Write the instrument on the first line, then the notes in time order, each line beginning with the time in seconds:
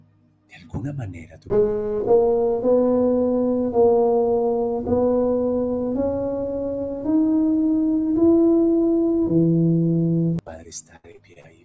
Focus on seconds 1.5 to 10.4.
tuba
1.50 G#3
2.07 A#3
2.62 B3
3.72 A#3
4.86 B3
5.94 C#4
7.04 D#4
8.16 E4
9.27 E3